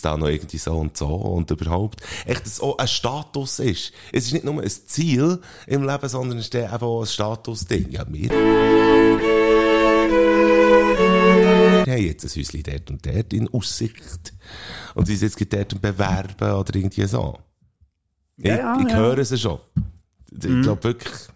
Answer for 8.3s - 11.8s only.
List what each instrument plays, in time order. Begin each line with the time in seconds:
8.30 cello A2, viola C#4, violin E4 A4
9.19 cello A3, viola E4, violin A4 C#5
10.08 cello G#3, violin B4
10.94 cello F#3, viola A3, violin A4 C#5
11.42 violin D#5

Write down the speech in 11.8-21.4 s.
haben jetzt ein Häuschen dort und dort in Aussicht. Und uns jetzt dort bewerben oder irgendwie so. Ja, ich ja, ich. Mhm. höre es schon. Ich glaube wirklich,